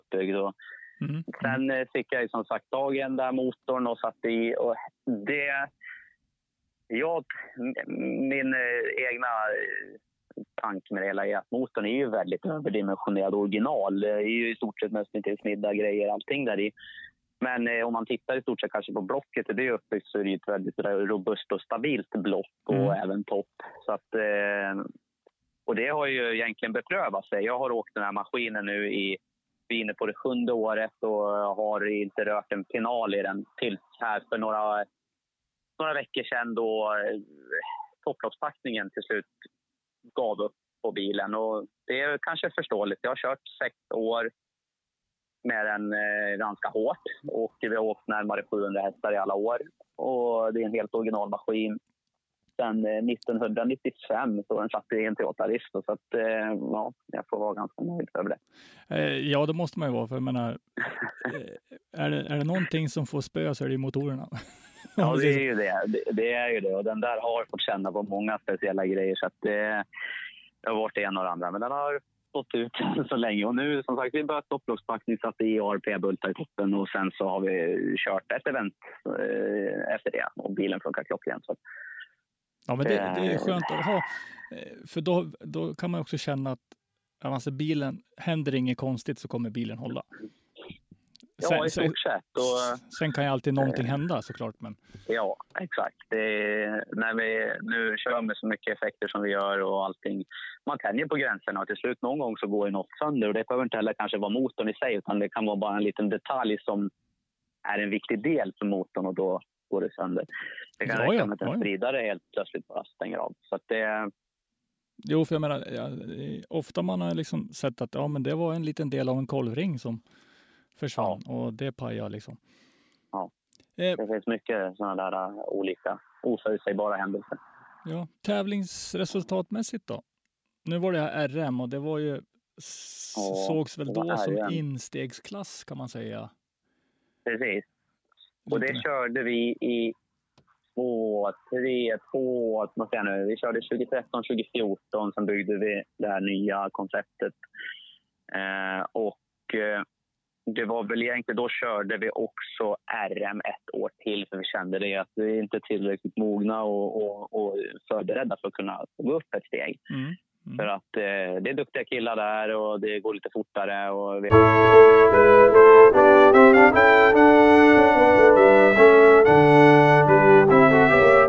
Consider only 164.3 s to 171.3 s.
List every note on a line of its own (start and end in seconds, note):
164.30 164.68 A2
164.30 165.92 E4
164.30 165.11 A4
164.30 165.11 C#5
164.71 165.11 A3
165.11 165.50 G#3
165.11 165.52 B4
165.50 165.91 A3
165.50 165.91 A4
165.50 165.94 C5
165.91 166.32 B3
165.91 166.33 D4
165.91 166.72 G4
165.91 166.33 D5
166.32 166.73 C4
166.32 166.54 C4
166.32 166.53 E5
166.53 166.72 D4
166.53 166.73 F5
166.72 167.13 C#4
166.72 167.12 E4
166.72 167.95 A4
166.72 167.15 G5
167.12 168.74 D4
167.12 167.74 D4
167.12 168.35 F#5
167.76 167.95 C#4
167.95 168.15 B3
167.95 168.77 B4
168.16 168.35 A3
168.35 168.76 G3
168.35 169.25 E5
168.76 169.27 A3
168.76 169.24 C#4
168.76 170.09 A4
169.24 170.06 D3
169.24 170.46 D4
169.24 170.06 F#5
170.06 170.47 G3
170.06 170.69 G4
170.06 170.48 B4
170.49 170.90 C4
170.49 170.71 E4
170.49 171.29 E5
170.69 170.89 F#4
170.69 170.89 A4
170.89 171.00 B3
170.89 171.29 G4
170.89 171.29 C#5
171.00 171.29 A#3